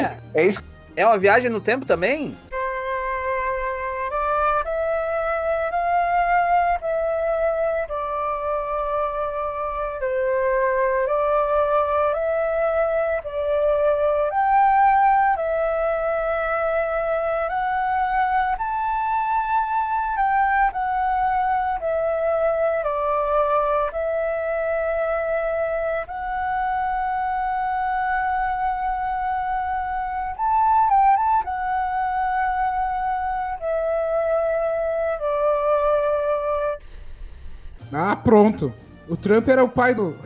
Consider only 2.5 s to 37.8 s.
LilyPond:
\new Staff \with { instrumentName = "flute" } { \time 4/4 \tempo 4 = 56 c''4. d''8 e''4 f''4 | e''4 d''2 c''4 | d''4 e''4 d''4 g''4 | e''2 fis''4 a''4~ |
a''8 g''8 fis''4 e''4 d''4 | e''2 fis''2~ | fis''2 a''8 g''16 a''16 fis''4~ | fis''4 e''4. d''4. | }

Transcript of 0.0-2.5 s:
É, É isso. é uma viagem no tempo também?